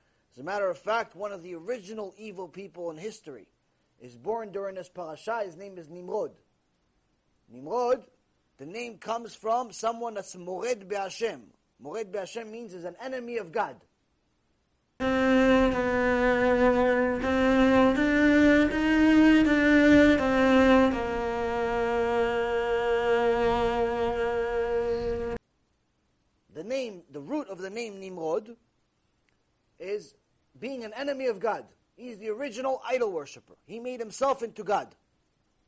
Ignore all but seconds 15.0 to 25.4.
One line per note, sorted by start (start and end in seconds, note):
15.00 15.72 C4
15.72 17.20 B3
17.22 17.95 C4
17.95 18.69 D4
18.71 19.45 D#4
19.45 20.19 D4
20.19 20.92 C4
20.92 25.36 A#3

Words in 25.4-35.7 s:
The name, the root of the name Nimrod is being an enemy of God. He's the original idol worshiper. He made himself into God.